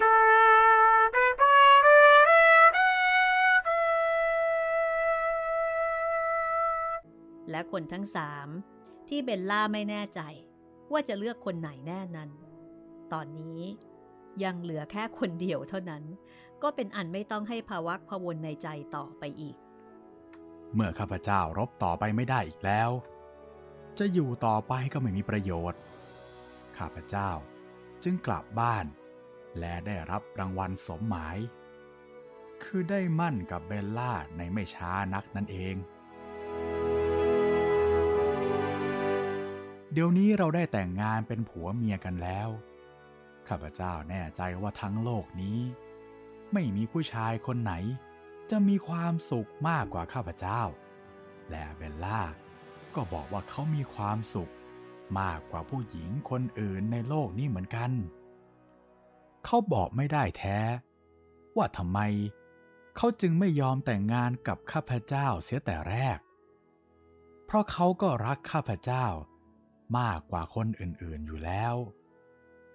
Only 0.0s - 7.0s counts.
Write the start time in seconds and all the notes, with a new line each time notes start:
0.00 A4
1.13 B4
1.38 C#5
1.82 D5
2.25 E5
2.73 F#5
3.64 E5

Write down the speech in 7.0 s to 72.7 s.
และคนทั้งสามที่เบลล่าไม่แน่ใจว่าจะเลือกคนไหนแน่นั้นตอนนี้ยังเหลือแค่คนเดียวเท่านั้นก็เป็นอันไม่ต้องให้ภาวักพวนในใจต่อไปอีกเมื่อข้าพเจ้ารบต่อไปไม่ได้อีกแล้วจะอยู่ต่อไปก็ไม่มีประโยชน์ข้าพเจ้าจึงกลับบ้านและได้รับรางวัลสมหมายคือได้มั่นกับเบลล่าในไม่ช้านักนั่นเองเดี๋ยวนี้เราได้แต่งงานเป็นผัวเมียกันแล้วข้าพเจ้าแน่ใจว่าทั้งโลกนี้ไม่มีผู้ชายคนไหนจะมีความสุขมากกว่าข้าพเจ้าและเบลล่าก็บอกว่าเขามีความสุขมากกว่าผู้หญิงคนอื่นในโลกนี้เหมือนกันเขาบอกไม่ได้แท้ว่าทำไมเขาจึงไม่ยอมแต่งงานกับข้าพเจ้าเสียแต่แรกเพราะเขาก็รักข้าพเจ้ามากกว่าคนอื่นๆอยู่แล้ว